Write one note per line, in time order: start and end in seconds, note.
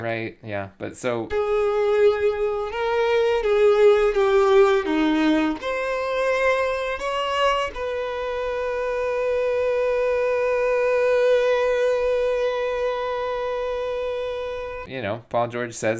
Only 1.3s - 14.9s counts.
1.30 2.71 G#4
2.71 3.43 A#4
3.43 4.14 G#4
4.14 4.85 G4
4.85 5.57 D#4
5.61 6.99 C5
6.99 7.70 C#5
7.74 14.86 B4